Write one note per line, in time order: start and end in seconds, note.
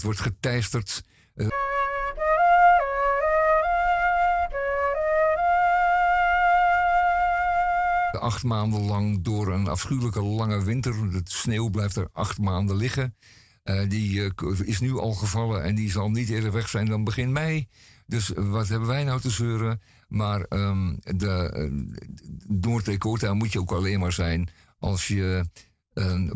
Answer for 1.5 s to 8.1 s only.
1.50 2.14 C#5
2.17 2.37 D#5
2.37 2.79 F5
2.79 3.20 C#5
3.20 3.62 D#5
3.62 4.47 F5
4.51 4.94 C#5
4.94 5.36 D#5
5.36 8.14 F5